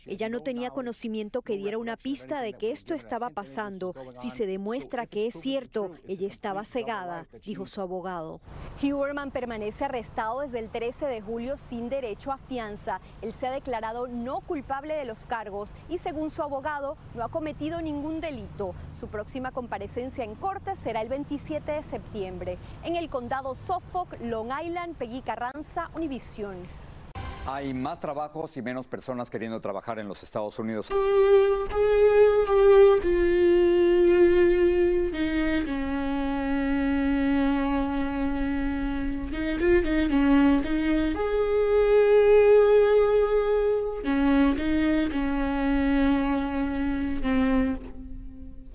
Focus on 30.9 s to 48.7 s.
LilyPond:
\new Staff \with { instrumentName = "viola" } { \time 4/4 \tempo 4 = 114 g'4. gis'4. g'4 | f'1 | dis'4 cis'2.~ | cis'1 |
dis'8 f'8 dis'8 cis'4 dis'4 gis'8~ | gis'1~ | gis'4 cis'4 dis'4 cis'4~ | cis'2. c'4 | }